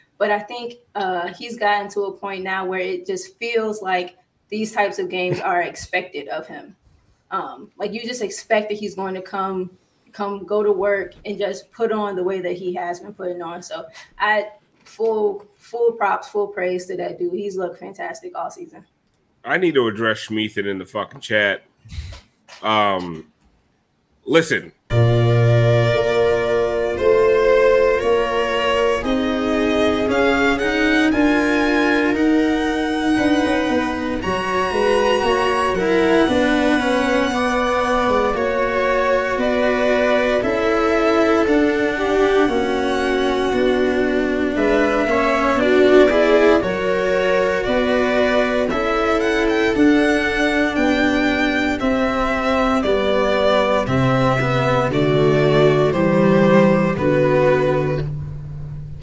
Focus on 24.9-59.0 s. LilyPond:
<<
  \new Staff \with { instrumentName = "violin" } { \time 4/4 \tempo 4 = 58 d''2 c''4 cis''4 | dis''4 f''8 fis''8 gis''4 fis''4~ | fis''4 ais''4. fis''4.~ | fis''4 cis''4 d''4 e''4 |
fis''2. e''4 | d''4 cis''4 d''4 e''8 fis''16 g''16 | fis''4 g''4 e''4 d''4 | e''4 d''4 c''4 b'4 | }
  \new Staff \with { instrumentName = "viola" } { \time 4/4 ais'2 c''4 ais'4 | gis'2 ais'2 | b'4 cis''8 b'8 cis''8 ais'8 b'4 | d''4 cis''4 b'4 a'4~ |
a'8 g'8 fis'2 b'8 cis''8 | fis'8 gis'8 ais'4 b'4 a'4~ | a'4 g'2.~ | g'4 fis'4 g'4 fis'4 | }
  \new Staff \with { instrumentName = "cello" } { \time 4/4 f'1 | dis'4 cis'8 dis'8 f'4 dis'4~ | dis'4 fis'4. e'8 d'8 cis'8 | b4 fis'2 e'4 |
d'4 cis'4 d'4. cis'8 | d'8 e'8 fis'2 e'4 | d'2 c'4 b4 | c'8 b8 a4 g4 b4 | }
  \new Staff \with { instrumentName = "tuba" } { \time 4/4 ais,4 ais4 a4 ais4 | c'4 cis'4 d'4 dis'4 | d'16 cis'16 b8 fis8 gis8 ais8 fis8 b4~ | b8. gis16 ais4 b4 cis'4 |
d'4 ais4 b4 gis8 ais8 | b4 fis4 b4 cis'4 | d'4 b4 c'4 g4 | c4 d4 e4 d4 | }
>>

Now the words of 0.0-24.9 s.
But I think uh, he's gotten to a point now where it just feels like these types of games are expected of him. Um, like you just expect that he's going to come, come go to work and just put on the way that he has been putting on. So I full full props, full praise to that dude. He's looked fantastic all season. I need to address Schmeathan in the fucking chat. Um, listen,